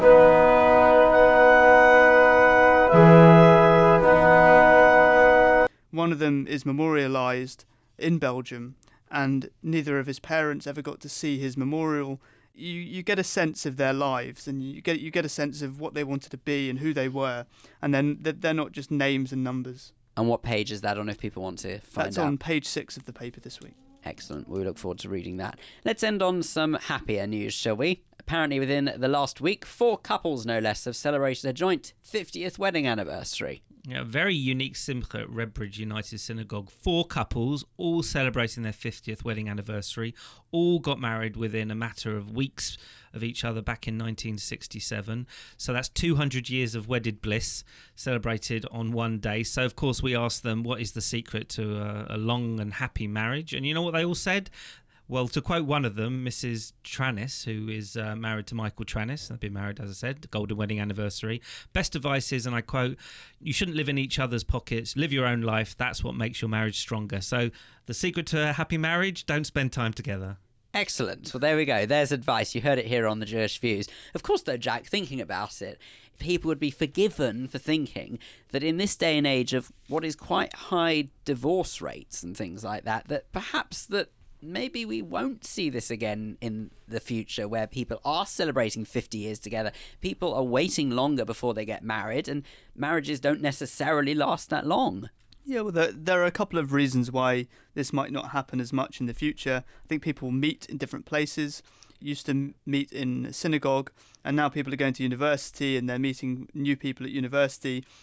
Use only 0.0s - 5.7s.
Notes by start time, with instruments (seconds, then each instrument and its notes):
0.00 double bass B3, trombone D#4, flute B4, clarinet B4
1.11 clarinet F#5
2.88 double bass E3, trombone G#4, clarinet E5
4.01 double bass B3, trombone D#4, clarinet F#5